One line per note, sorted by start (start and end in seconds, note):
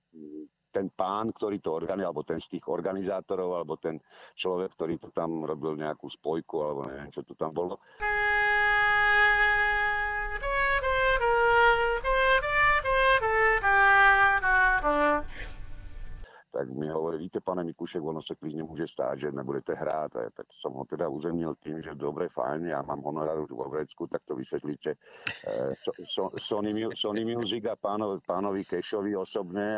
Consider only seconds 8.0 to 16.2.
8.00 10.40 G#4
10.42 10.81 C#5
10.81 11.19 C5
11.19 11.99 A#4
12.03 12.41 C5
12.41 12.81 D5
12.83 13.21 C5
13.21 13.61 A4
13.61 14.41 G4
14.41 14.81 F#4
14.81 15.21 D4